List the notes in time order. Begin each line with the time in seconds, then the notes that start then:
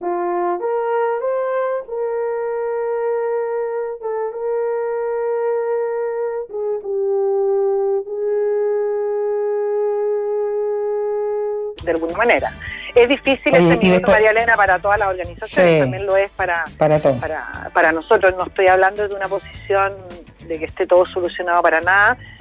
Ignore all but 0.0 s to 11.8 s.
0.01 F4
0.60 A#4
1.20 C5
1.88 A#4
4.01 A4
4.32 A#4
6.49 G#4
6.83 G4
8.05 G#4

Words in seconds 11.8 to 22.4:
de alguna manera. Es difícil este minuto, María Elena, para todas las organizaciones, también lo es para, para, para, nosotros. No estoy hablando de una posición de que esté todo solucionado para nada.